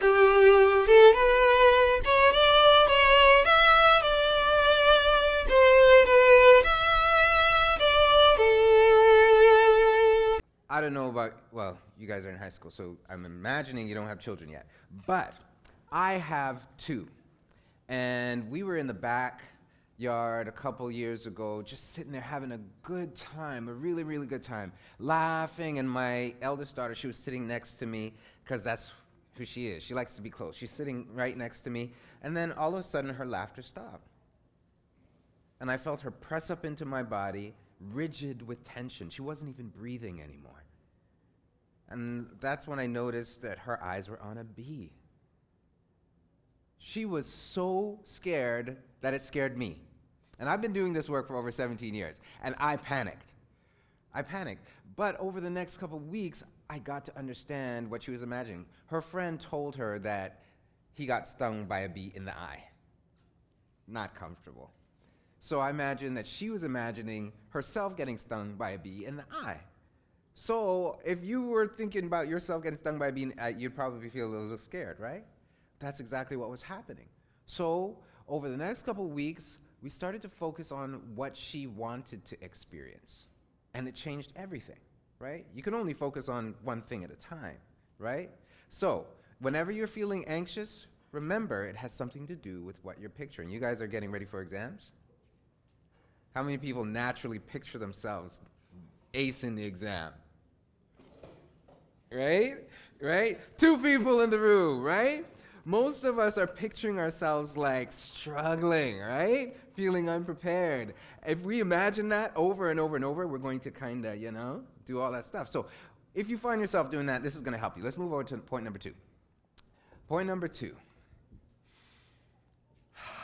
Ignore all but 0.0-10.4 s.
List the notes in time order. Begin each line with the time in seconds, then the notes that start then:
0.01 G4
0.87 A4
1.13 B4
2.05 C#5
2.32 D5
2.87 C#5
3.45 E5
4.01 D5
5.49 C5
6.05 B4
6.63 E5
7.79 D5
8.37 A4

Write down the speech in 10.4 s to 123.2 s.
I don't know about, well, you guys are in high school, so I'm imagining you don't have children yet. But I have two. And we were in the backyard a couple years ago, just sitting there having a good time, a really, really good time, laughing. And my eldest daughter, she was sitting next to me because that's who she is. She likes to be close. She's sitting right next to me. And then all of a sudden, her laughter stopped. And I felt her press up into my body, rigid with tension. She wasn't even breathing anymore. And that's when I noticed that her eyes were on a bee. She was so scared that it scared me. And I've been doing this work for over 17 years, and I panicked. I panicked. But over the next couple weeks, I got to understand what she was imagining. Her friend told her that he got stung by a bee in the eye. Not comfortable. So I imagine that she was imagining herself getting stung by a bee in the eye. So if you were thinking about yourself getting stung by a bee, you'd probably feel a little scared, right? That's exactly what was happening. So over the next couple weeks, we started to focus on what she wanted to experience. And it changed everything, right? You can only focus on one thing at a time, right? So whenever you're feeling anxious, remember it has something to do with what you're picturing. You guys are getting ready for exams? How many people naturally picture themselves acing the exam? Right? Right? Two people in the room, right? Most of us are picturing ourselves like struggling, right? Feeling unprepared. If we imagine that over and over and over, we're going to kind of, you know, do all that stuff. So if you find yourself doing that, this is going to help you. Let's move over to point number two. Point number two.